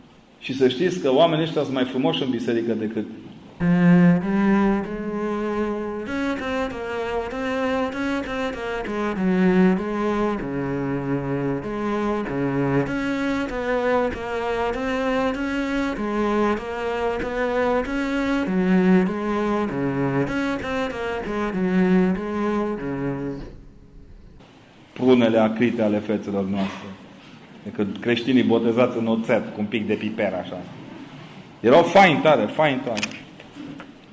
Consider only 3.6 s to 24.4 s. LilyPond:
\new Staff \with { instrumentName = "cello" } { \time 4/4 \tempo 4 = 97 f4 g4 gis2 | cis'8 c'8 ais4 c'4 cis'8 c'8 | ais8 gis8 fis4 gis4 cis4~ | cis4 gis4 cis4 cis'4 |
b4 ais4 c'4 cis'4 | gis4 ais4 b4 cis'4 | fis4 gis4 cis4 cis'8 c'8 | ais8 gis8 fis4 gis4 cis4 | }